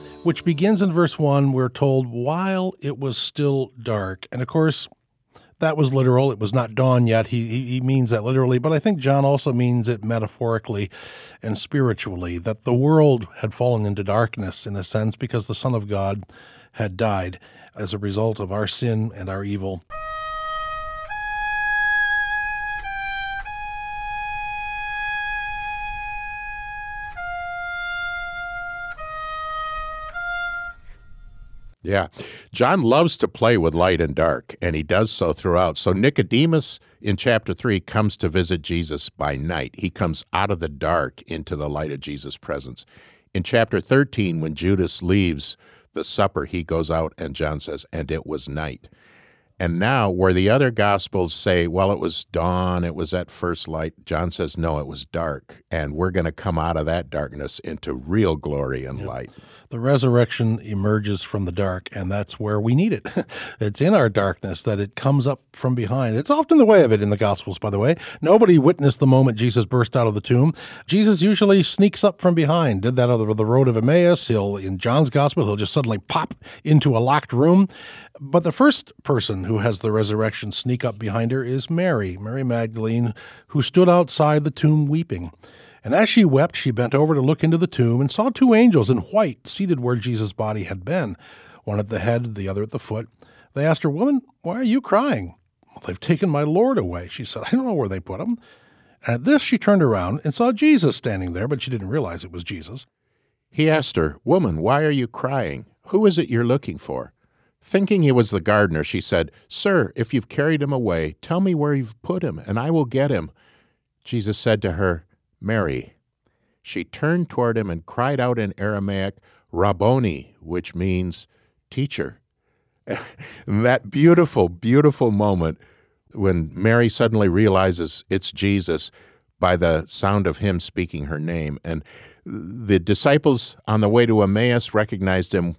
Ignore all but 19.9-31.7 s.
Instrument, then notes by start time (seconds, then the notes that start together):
oboe
19.90 D#5
21.08 G#5
22.83 G5
23.45 G#5
27.16 F5
28.97 D#5
30.13 F5